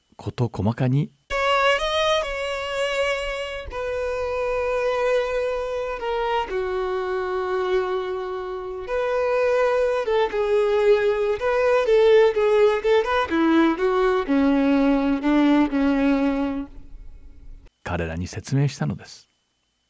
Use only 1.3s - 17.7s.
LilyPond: \new Staff \with { instrumentName = "violin" } { \time 4/4 \tempo 4 = 125 cis''4 dis''4 cis''2~ | cis''4 b'2.~ | b'4.~ b'16 ais'4 fis'4~ fis'16~ | fis'2.~ fis'8. b'16~ |
b'2~ b'16 a'8 gis'4~ gis'16~ | gis'4 b'4 a'4 gis'4 | a'8 b'8 e'4 fis'4 cis'4~ | cis'4 d'4 cis'2 | }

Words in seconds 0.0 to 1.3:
事細かに